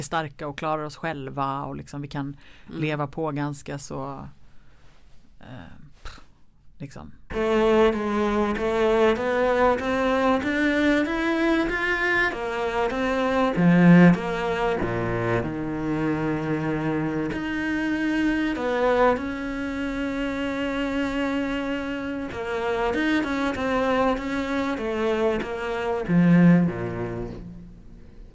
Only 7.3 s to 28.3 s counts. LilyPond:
\new Staff \with { instrumentName = "cello" } { \time 4/4 \tempo 4 = 96 a4 gis4 a4 b4 | c'4 d'4 e'4 f'4 | ais4 c'4 f4 ais4 | ais,4 dis2. |
dis'2 b4 cis'4~ | cis'1 | ais4 dis'8 cis'8 c'4 cis'4 | a4 ais4 f4 ais,4 | }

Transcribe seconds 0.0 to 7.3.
starka och klarar oss själva och liksom vi kan Mm. leva på ganska så eh, liksom